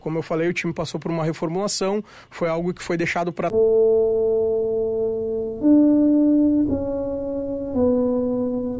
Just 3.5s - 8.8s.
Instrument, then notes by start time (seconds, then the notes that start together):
tuba
3.50 A3
5.61 D4
6.69 C#4
7.73 B3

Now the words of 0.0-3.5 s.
Como eu falei, o time passou por uma reformulação, foi algo que foi deixado para